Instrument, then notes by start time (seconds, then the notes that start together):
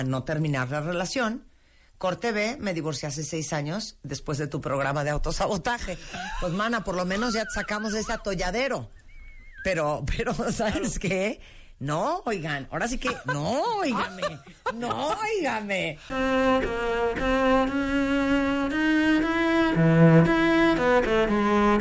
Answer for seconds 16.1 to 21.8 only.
cello
16.10 C4
16.64 A#3
17.19 C4
17.67 C#4
18.71 D#4
19.22 E4
19.75 E3
20.25 E4
20.77 B3
21.05 A3
21.28 G#3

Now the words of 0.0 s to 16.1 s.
no terminar la relación. Corte B, me divorcié hace seis años después de tu programa de autosabotaje. Pues, mana, por lo menos ya te sacamos de ese atolladero. Pero, pero, ¿sabes qué? No, oigan, ahora sí que, no, oígame, no, oígame.